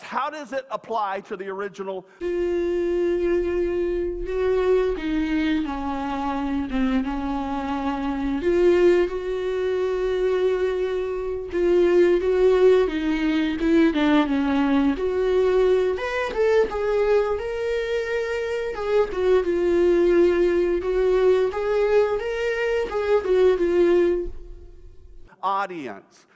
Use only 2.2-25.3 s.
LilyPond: \new Staff \with { instrumentName = "viola" } { \time 4/4 \tempo 4 = 87 f'2. fis'4 | dis'4 cis'4. c'8 cis'4~ | cis'4 f'4 fis'2~ | fis'4. f'4 fis'4 dis'8~ |
dis'8 e'8 d'8 cis'4 fis'4. | b'8 a'8 gis'4 ais'2 | gis'8 fis'8 f'2 fis'4 | gis'4 ais'4 gis'8 fis'8 f'4 | }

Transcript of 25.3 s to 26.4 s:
audience?